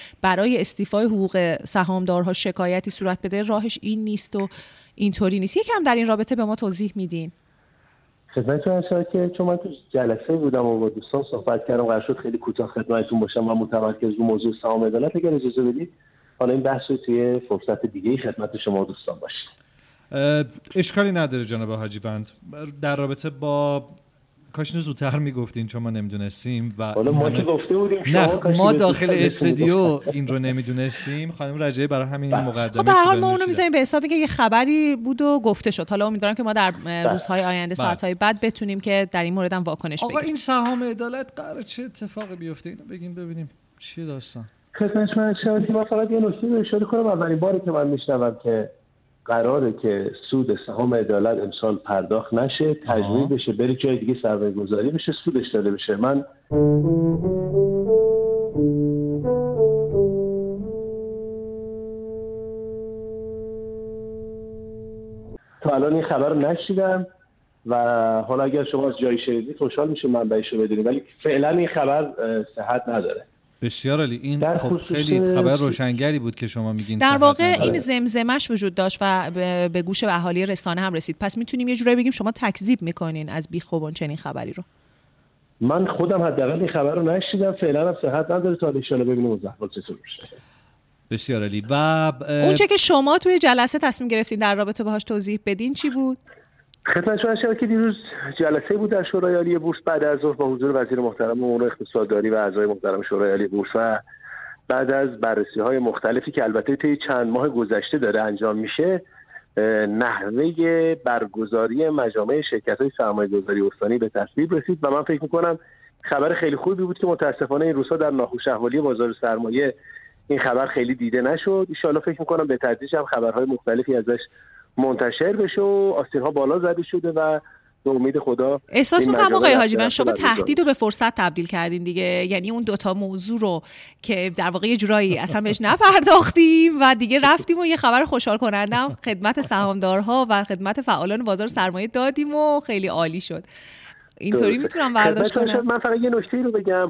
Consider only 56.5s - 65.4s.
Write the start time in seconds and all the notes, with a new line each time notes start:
56.51 D3
56.83 E3
57.22 F#3
57.52 G3
57.85 A3
58.55 D3
59.23 B3
59.55 A3
59.92 G3
60.59 A3